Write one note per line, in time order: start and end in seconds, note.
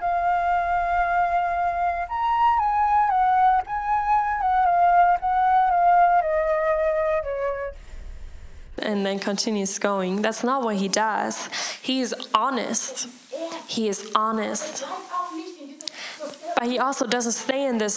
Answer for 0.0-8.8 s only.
0.00 2.07 F5
2.08 2.58 A#5
2.58 3.09 G#5
3.09 3.61 F#5
3.66 4.41 G#5
4.41 4.65 F#5
4.65 5.17 F5
5.20 5.70 F#5
5.70 6.21 F5
6.21 7.22 D#5
7.22 7.74 C#5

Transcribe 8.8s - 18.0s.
And then continues going. That's not what he does. He is honest. He is honest. But he also doesn't stay in this